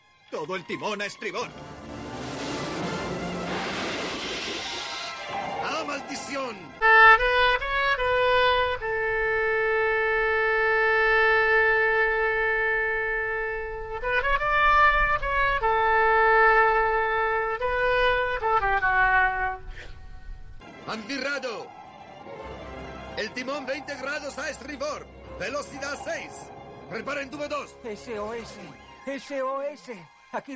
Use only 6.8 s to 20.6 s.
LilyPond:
\new Staff \with { instrumentName = "oboe" } { \time 4/4 \tempo 4 = 150 a'4 b'4 cis''4 b'4~ | b'4 a'2.~ | a'1~ | a'1~ |
a'2 b'8 cis''8 d''4~ | d''4 cis''4 a'2~ | a'2. b'4~ | b'4 a'8 g'8 fis'2 | }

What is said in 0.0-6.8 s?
¡Todo el timón a estribor! Maldición!